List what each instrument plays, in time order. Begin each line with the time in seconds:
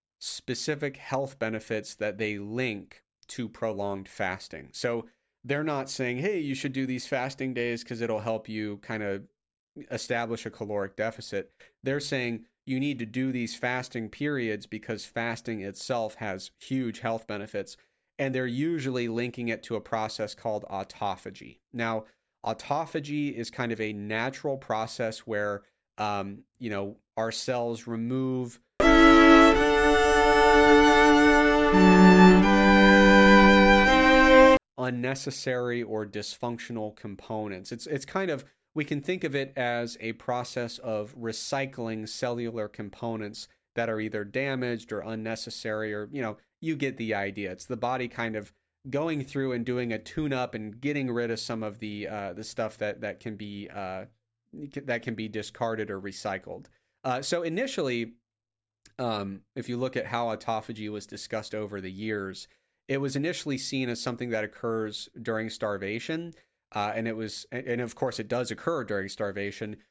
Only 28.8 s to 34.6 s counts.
28.80 cello C#4, viola E4, violin A4 E5
29.54 cello D4, viola D4, violin F#5
31.72 cello F#3, violin A5
32.41 cello G3, violin B4 G5
33.86 cello C4, viola D#4, violin C5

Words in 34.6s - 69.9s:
unnecessary or dysfunctional components. It's it's kind of we can think of it as a process of recycling cellular components that are either damaged or unnecessary or you know you get the idea. It's the body kind of going through and doing a tune up and getting rid of some of the uh, the stuff that that can be uh, that can be discarded or recycled. Uh, so initially, um, if you look at how autophagy was discussed over the years, it was initially seen as something that occurs during starvation. Uh, and it was, and of course, it does occur during starvation.